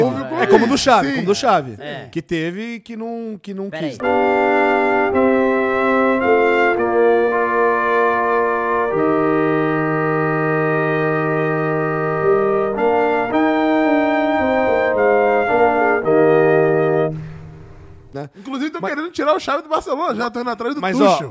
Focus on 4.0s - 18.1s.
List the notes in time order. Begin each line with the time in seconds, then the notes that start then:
4.00 B3 D4 G4 F5
5.12 C4 E5
6.20 A3 F4 F5
6.75 A#3 D5
7.30 F4 A#4
8.89 D#3 G4
8.97 D#5
12.22 G3
12.74 A#3 D4 F5
13.30 D#4 G5
13.84 D4
14.39 C4 C5
14.67 A#3
14.93 G#3 F5
15.46 A#3 D4 A#4
15.77 G#4
16.02 D#3 A#3 G4 D#5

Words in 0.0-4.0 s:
Houve o É convite. como o do Chave, Sim. como do Chave. É. Que teve e que não, que não Pera quis, aí.